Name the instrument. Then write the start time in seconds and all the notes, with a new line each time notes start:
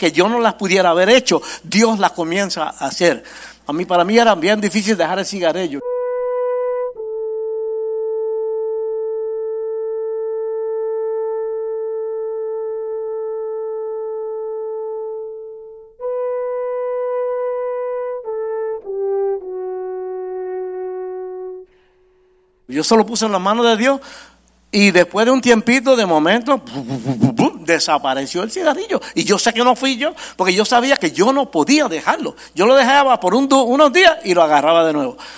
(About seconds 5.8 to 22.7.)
horn
5.80 B4
6.95 A4
15.99 B4
18.24 A4
18.84 G4
19.40 F#4